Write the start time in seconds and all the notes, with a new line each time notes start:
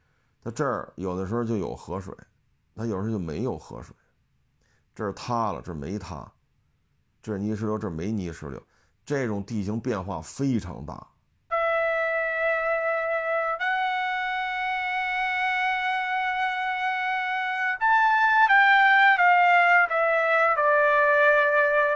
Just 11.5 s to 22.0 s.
11.50 E5
13.59 F#5
17.79 A5
18.48 G5
19.17 F5
19.89 E5
20.56 D5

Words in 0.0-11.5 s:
它这儿有的时候就有河水，它有时候就没有河水。这儿塌了，这儿没塌；这儿泥石流，这没泥石流。这种地形变化非常大。